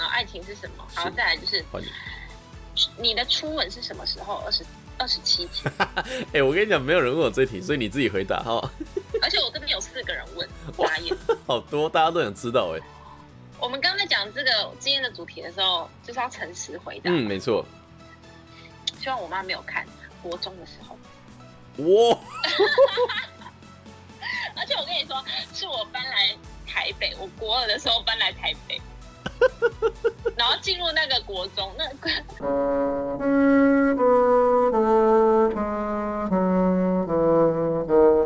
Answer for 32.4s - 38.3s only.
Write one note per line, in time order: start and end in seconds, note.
32.40 33.18 C#3
33.18 33.95 C#4
33.96 34.71 B3
34.71 35.49 A3
35.55 36.29 G#3
36.29 37.05 F#3
37.05 37.83 E3
37.87 38.25 D#3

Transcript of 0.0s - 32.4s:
爱情是什么？好，再来就是，你的初吻是什么时候？二十二十七题。哎，我跟你讲，没有人问我这题，所以你自己回答哈。而且我这边有四个人问， 眨眼。好多，大家都想知道哎。我们刚才讲这个今天的主题的时候，就是要诚实回答。嗯，没错。希望我妈没有看国中的时候。哇！而且我跟你说，是我搬来台北，我国二的时候搬来台北，然后进入那个国中，那